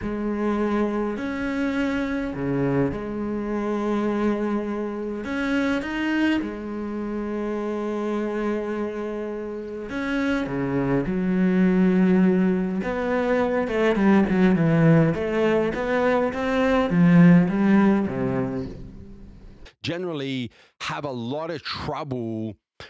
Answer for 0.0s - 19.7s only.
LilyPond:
\new Staff \with { instrumentName = "cello" } { \time 4/4 \tempo 4 = 103 gis2 cis'2 | cis4 gis2.~ | gis4 cis'4 dis'4 gis4~ | gis1~ |
gis4 cis'4 cis4 fis4~ | fis2 b4. a8 | g8 fis8 e4 a4 b4 | c'4 f4 g4 c4 | }